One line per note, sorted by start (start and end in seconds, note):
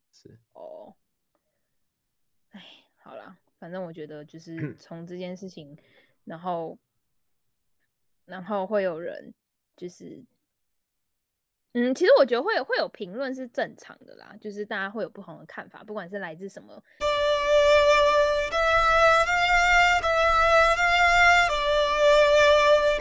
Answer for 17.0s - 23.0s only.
17.00 18.50 D5
18.51 19.26 E5
19.26 20.01 F5
20.02 20.76 E5
20.76 21.48 F5
21.48 22.98 D5